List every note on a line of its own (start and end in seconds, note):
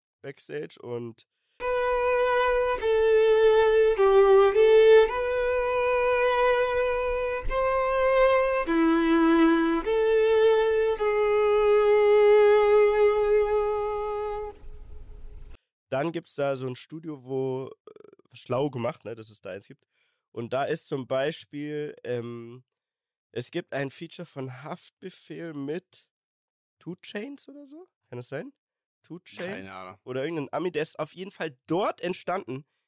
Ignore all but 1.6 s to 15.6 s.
1.60 2.78 B4
2.81 3.96 A4
3.96 4.54 G4
4.54 5.08 A4
5.08 7.43 B4
7.49 8.66 C5
8.66 9.84 E4
9.84 10.97 A4
10.97 14.50 G#4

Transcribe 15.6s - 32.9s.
dann gibt's da so ein Studio, wo äh, schlau gemacht, ne, dass es da eins gibt. Und da ist zum Beispiel, ähm, es gibt ein Feature von Haftbefehl mit Two Chains oder so. Kann das sein? Two Chains? Keine Ahnung. Oder irgendein Ami, der ist auf jeden Fall dort entstanden,